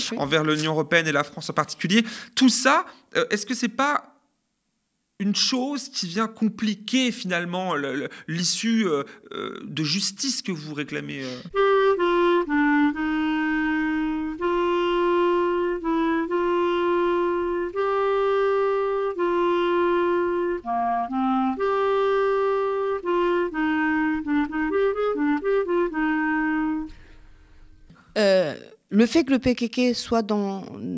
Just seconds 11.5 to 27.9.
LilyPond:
\new Staff \with { instrumentName = "clarinet" } { \time 4/4 \tempo 4 = 125 g'4 f'4 d'4 dis'4~ | dis'2 f'2~ | f'4 e'4 f'2~ | f'4 g'2. |
f'2. ais4 | c'4 g'2. | f'4 dis'4. d'8 dis'8 g'8 | gis'8 d'8 g'8 f'8 dis'2 | }